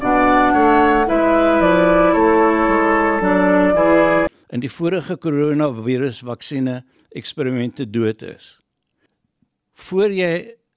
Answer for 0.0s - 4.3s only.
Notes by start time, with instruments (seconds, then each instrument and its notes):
0.00 bassoon B2, clarinet D4, oboe D5, flute F#5
0.52 bassoon A3, oboe C#5
1.06 bassoon G#3, clarinet E4, oboe B4, flute E5
1.60 bassoon F3, flute D5
2.12 bassoon A3, oboe A4, flute C#5
2.67 bassoon G#3
3.20 bassoon F#3, clarinet D4, flute D5
3.73 bassoon E3, clarinet E4, oboe G#4